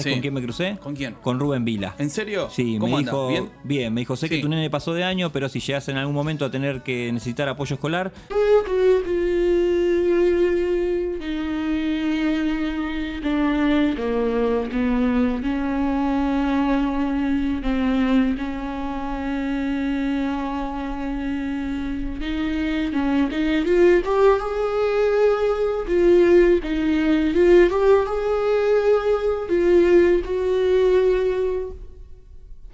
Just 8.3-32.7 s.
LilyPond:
\new Staff \with { instrumentName = "viola" } { \time 4/4 \tempo 4 = 82 gis'8 fis'8 f'2. | dis'2~ dis'8. d'4 ais16~ | ais8. b4 cis'2~ cis'16~ | cis'8. c'4 cis'2~ cis'16~ |
cis'2. dis'4 | cis'8 dis'8 f'8 g'8 gis'2 | f'4 dis'4 f'8 g'8 gis'4~ | gis'4 f'4 fis'2 | }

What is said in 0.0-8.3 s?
Sí. con quién me crucé? ¿Con quién? Con Rubén Vila. ¿En serio? Sí, ¿Cómo me anda? dijo, ¿Bien? me dijo, sé que tu nene pasó de año, pero si llegas en algún momento a tener que necesitar apoyo escolar,